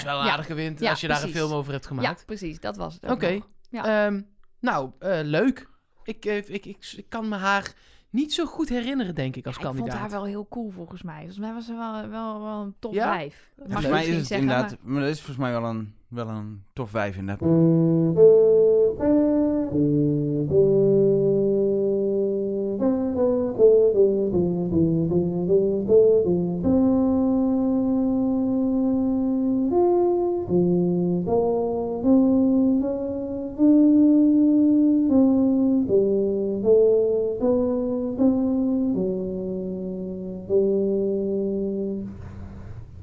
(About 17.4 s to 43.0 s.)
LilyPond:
\new Staff \with { instrumentName = "tuba" } { \time 4/4 \tempo 4 = 78 e4 a4 d'4 d4 | g2. c'8 b8 | a8 g8 f8 e8 f8 g8 a8 f8 | c'1 |
f'4 f4 ais4 c'4 | cis'4 d'2 c'4 | g4 a4 b4 c'4 | fis2 g2 | }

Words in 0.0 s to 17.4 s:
is wel een Ja. aardige wind Ja, als je daar een film over hebt Ja, gemaakt. precies. Dat was het Oké. Ja. Ehm, nou, eh, leuk. Ik, eh, ik, ik, ik kan me haar niet zo goed herinneren, denk ik, als Ja, ik kandidaat. vond haar wel heel cool volgens mij. Volgens mij was ze wel, wel, wel een tof Ja? mag Volgens ik mij is het zeggen, inderdaad, maar... dat is volgens mij wel een, wel een tof wijf inderdaad.